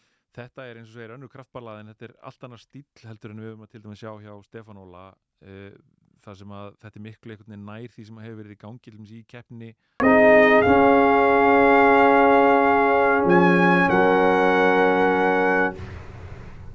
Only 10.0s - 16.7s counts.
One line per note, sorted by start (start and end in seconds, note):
10.00 10.62 C4
10.00 10.64 D#4
10.00 13.88 G#4
10.00 10.61 D#5
10.61 15.75 C#4
10.61 13.24 C#4
10.61 13.24 F5
13.24 13.86 F3
13.24 13.89 G#5
13.88 15.75 F#3
13.88 15.74 A#4
13.88 15.74 F#5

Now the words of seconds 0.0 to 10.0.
þetta er eins og segir önnur kraftballað en þetta er allt annar stíl heldur en við höfum að til dæmis sjá hjá Stefán Óla uh, þar sem að þetta er miklu einhvern veginn nær því sem hefur verið í gangi dæmis í keppni